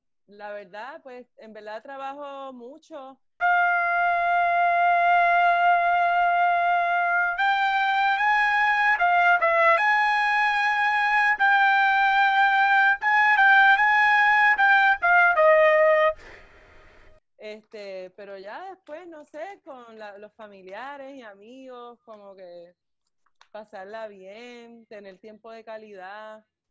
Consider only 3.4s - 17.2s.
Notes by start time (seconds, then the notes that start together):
3.40 F5
7.37 G5
8.17 G#5
8.99 F5
9.40 E5
9.77 G#5
11.38 G5
13.01 G#5
13.37 G5
13.77 G#5
14.57 G5
15.01 F5
15.36 D#5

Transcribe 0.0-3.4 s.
La verdad, pues, en verdad trabajo mucho,